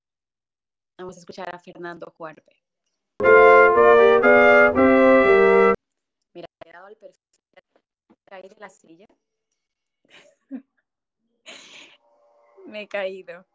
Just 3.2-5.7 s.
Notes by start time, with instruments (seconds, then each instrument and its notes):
3.20 tuba A3, trombone F4, horn C5, trumpet F5
3.74 tuba A#3, horn A#4, trumpet D5
3.98 trombone G4
4.21 tuba B3, trombone G#4, horn D5, trumpet F5
4.75 tuba C4, trombone G4, horn C5, trumpet E5
5.24 tuba G3, horn A#4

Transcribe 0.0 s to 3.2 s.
Vamos a escuchar a Fernando Juarpe.